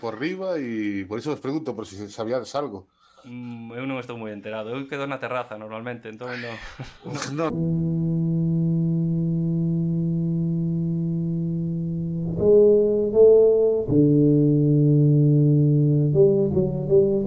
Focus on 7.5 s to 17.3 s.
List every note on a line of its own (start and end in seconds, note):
7.50 12.38 E3
12.39 13.12 G#3
13.12 13.87 A3
13.88 16.13 D3
16.13 16.50 G3
16.53 16.88 F#3
16.88 17.25 G3